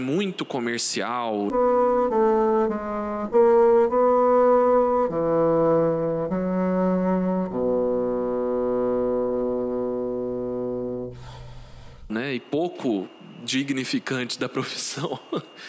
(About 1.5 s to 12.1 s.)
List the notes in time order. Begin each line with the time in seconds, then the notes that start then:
1.50 B3
2.09 A3
2.68 G#3
3.31 A#3
3.88 B3
5.08 E3
6.29 F#3
7.49 B2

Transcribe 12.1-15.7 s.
né, e pouco dignificante da profissão,